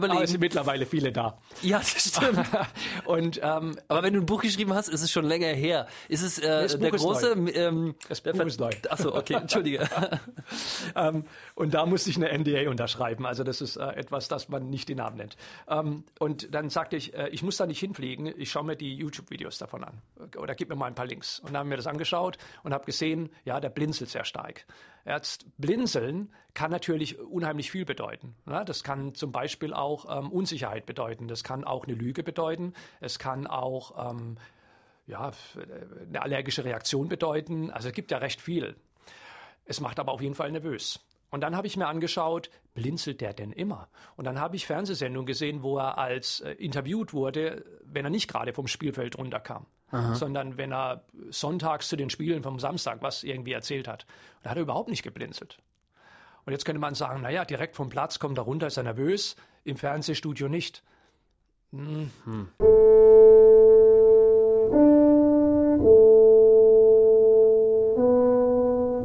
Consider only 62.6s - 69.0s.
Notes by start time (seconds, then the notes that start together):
62.60 A3
64.72 D4
65.82 A3
67.96 B3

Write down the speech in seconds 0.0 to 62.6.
es sind überlegen. mittlerweile viele da. Ja, das stimmt. und ähm, Aber wenn du ein Buch geschrieben hast, ist es schon länger her. Ist es äh, das Buch der ist große? neu. Ähm, Das Buch ist neu. Achso, okay, entschuldige. Ähm, und da musste ich eine NDA unterschreiben. Also das ist äh, etwas, das man nicht den Namen nennt. Ähm, und dann sagte ich, äh, ich muss da nicht hinfliegen. Ich schaue mir die YouTube-Videos davon an. Oder gib mir mal ein paar Links. Und dann haben wir das angeschaut und habe gesehen, ja, der blinzelt sehr stark. Jetzt blinzeln kann natürlich unheimlich viel bedeuten. Ne? Das kann zum Beispiel auch ähm, Unsicherheit bedeuten. Das kann auch eine Lüge bedeuten. Es kann auch ähm, ja, eine allergische Reaktion bedeuten. Also es gibt ja recht viel. Es macht aber auf jeden Fall nervös. Und dann habe ich mir angeschaut, blinzelt der denn immer? Und dann habe ich Fernsehsendungen gesehen, wo er als äh, interviewt wurde, wenn er nicht gerade vom Spielfeld runterkam, sondern wenn er sonntags zu den Spielen vom Samstag was irgendwie erzählt hat. Und da hat er überhaupt nicht geblinzelt. Und jetzt könnte man sagen, naja, direkt vom Platz kommt er runter, ist er nervös, im Fernsehstudio nicht. Hm.